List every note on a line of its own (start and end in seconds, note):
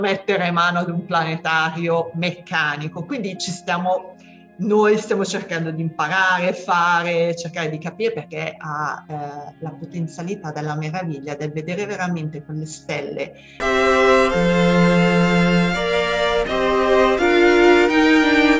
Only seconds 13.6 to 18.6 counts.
13.60 14.32 C4
13.60 14.30 G4
13.60 15.73 C5
13.60 14.29 E5
14.29 15.74 F3
14.29 15.73 A4
14.29 16.44 F5
15.73 16.45 A#3
15.73 16.47 A#4
15.73 16.45 D5
16.46 17.18 C4
16.46 17.18 G4
16.46 17.20 C5
16.46 17.17 D#5
17.17 17.88 D4
17.17 17.88 F4
17.17 18.60 A#4
17.17 17.88 F5
17.88 18.60 D#4
17.88 18.21 D#4
17.88 18.60 G5
18.21 18.57 D4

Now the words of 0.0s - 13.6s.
mettere mano ad un planetario meccanico, quindi ci stiamo noi stiamo cercando di imparare, fare, cercare di capire perché ha eh, la potenzialità della meraviglia del vedere veramente quelle stelle